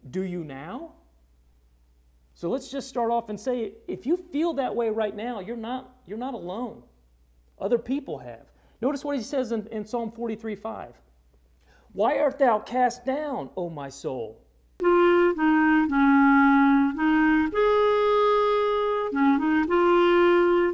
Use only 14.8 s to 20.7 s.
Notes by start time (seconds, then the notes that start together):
14.80 F4
15.34 D#4
15.87 C#4
16.94 D#4
17.51 G#4
19.11 C#4
19.38 D#4
19.67 F4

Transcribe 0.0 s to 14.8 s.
Do you now? So let's just start off and say if you feel that way right now, you're not, you're not alone. Other people have. Notice what he says in, in Psalm 43 5. Why art thou cast down, O my soul?